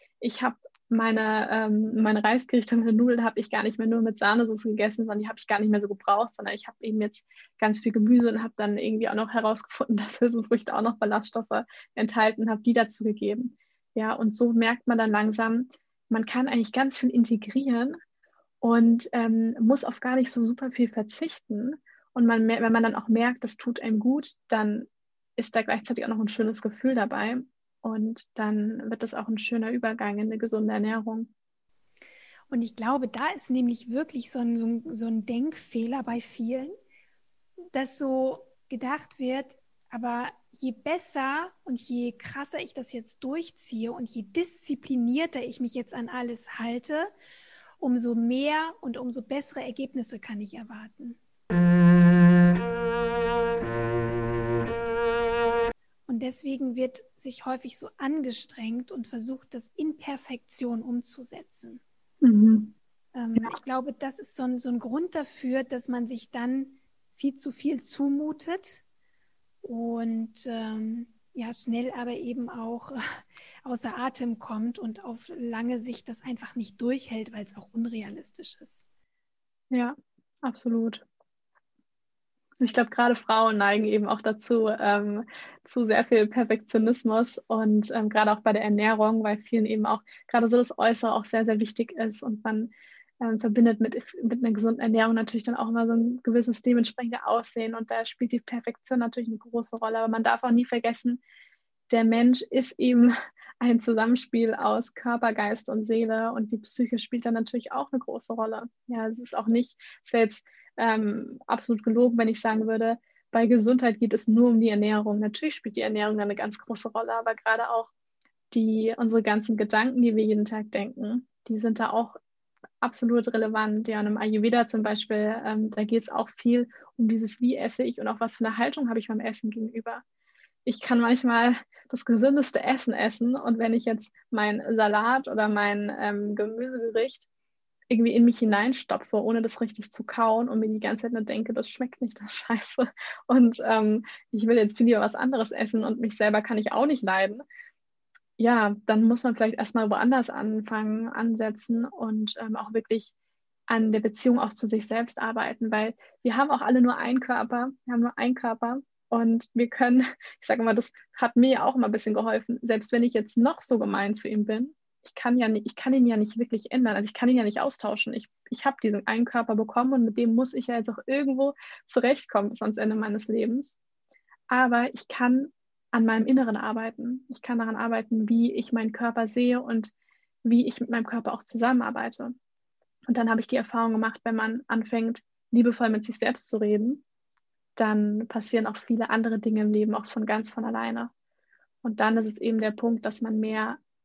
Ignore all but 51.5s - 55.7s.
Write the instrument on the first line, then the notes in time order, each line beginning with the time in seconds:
cello
51.50 F3
52.56 A#3
53.61 A#2
54.66 A#3